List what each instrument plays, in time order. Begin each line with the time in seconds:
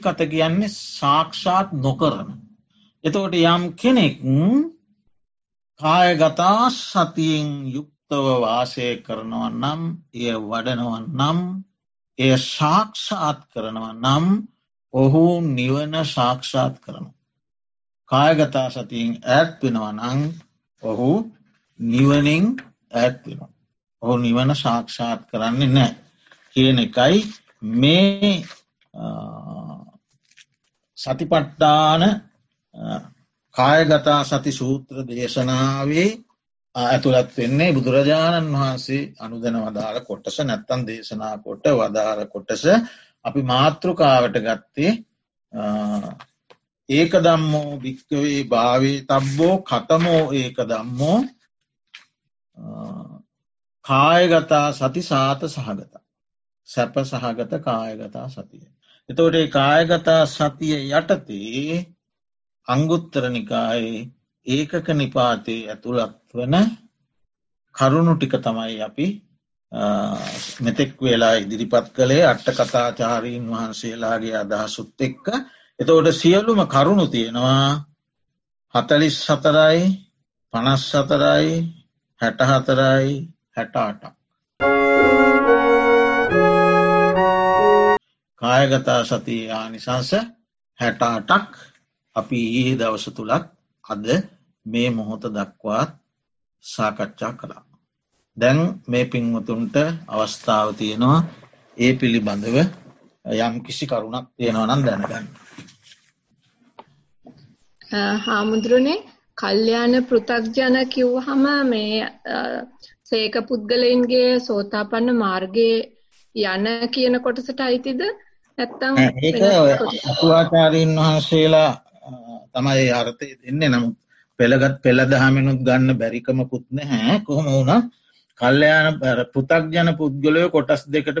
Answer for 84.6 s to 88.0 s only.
84.60 tuba C#4, trombone C#4, horn G#4, trumpet F5
85.03 tuba C4
85.43 tuba A#3, horn A#4, trumpet F#5
86.29 tuba F3, trombone G#4, horn C#5, trumpet G#5
87.13 tuba F#3, trombone F#4, trumpet A#5
87.57 tuba G#3